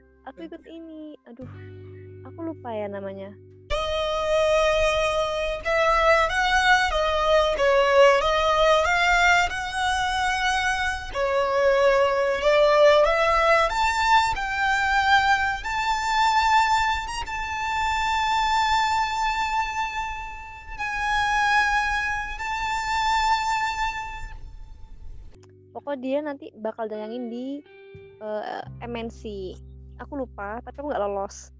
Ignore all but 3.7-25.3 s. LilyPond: \new Staff \with { instrumentName = "violin" } { \time 4/4 \tempo 4 = 93 dis''2. e''4 | fis''4 dis''4 cis''4 dis''4 | f''4 fis''2~ fis''8 cis''8~ | cis''4. d''4 e''4 a''8~ |
a''8 g''2 a''4.~ | a''8. ais''16 a''2.~ | a''2~ a''8 gis''4.~ | gis''4 a''2. | }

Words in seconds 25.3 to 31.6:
Pokok dia nanti bakal dayangin di eh, MNC aku lupa tapi aku nggak lolos.